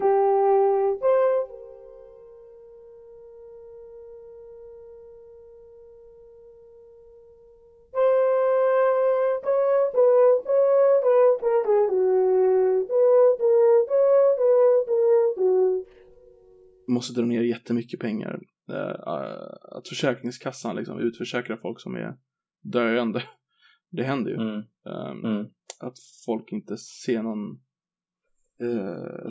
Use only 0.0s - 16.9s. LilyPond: \new Staff \with { instrumentName = "horn" } { \time 4/4 \tempo 4 = 121 g'2 c''4 ais'4~ | ais'1~ | ais'1~ | ais'1 |
c''2. cis''4 | b'4 cis''4~ cis''16 b'8. ais'8 gis'8 | fis'2 b'4 ais'4 | cis''4 b'4 ais'4 fis'4 | }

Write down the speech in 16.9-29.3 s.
måste dra ner jättemycket pengar. Eh, att Försäkringskassan liksom utförsäkrar folk som är döende. Det händer ju. Mm. Ehm, Mm. Att folk inte ser någon eh,